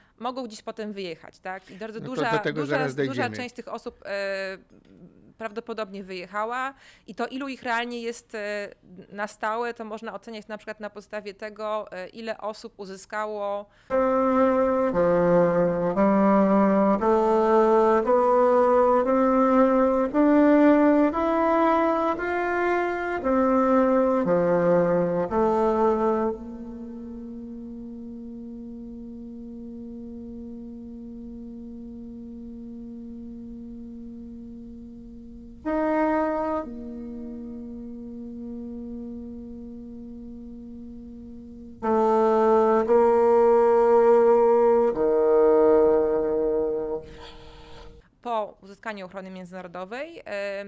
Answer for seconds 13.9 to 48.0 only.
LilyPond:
\new Staff \with { instrumentName = "bassoon" } { \time 4/4 \tempo 4 = 58 c'4 f4 g4 a4 | b4 c'4 d'4 e'4 | f'4 c'4 f4 a4 | ais1~ |
ais1~ | ais4 dis'4 ais2~ | ais2. a4 | ais2 dis2 | }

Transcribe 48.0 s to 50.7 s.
po uzyskaniu ochrony międzynarodowej